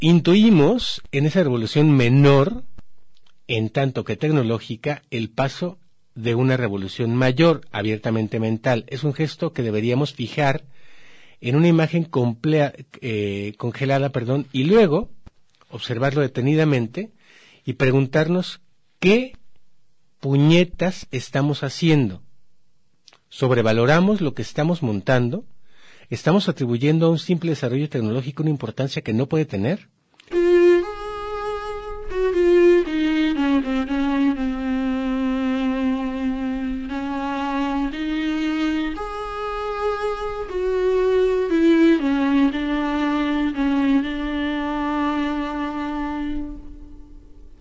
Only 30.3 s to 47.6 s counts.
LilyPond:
\new Staff \with { instrumentName = "viola" } { \time 4/4 \tempo 4 = 118 f'4 gis'2~ gis'8 fis'8 | f'4 dis'4 cis'8 c'8 cis'4 | c'1~ | c'4 cis'2 dis'4~ |
dis'4 gis'2. | fis'2 e'4 cis'4 | d'2 cis'4 d'4~ | d'1 | }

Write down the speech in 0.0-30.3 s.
Intuimos en esa revolución menor, en tanto que tecnológica, el paso de una revolución mayor, abiertamente mental. Es un gesto que deberíamos fijar en una imagen eh, congelada, perdón, y luego observarlo detenidamente y preguntarnos qué puñetas estamos haciendo. Sobrevaloramos lo que estamos montando, estamos atribuyendo a un simple desarrollo tecnológico una importancia que no puede tener,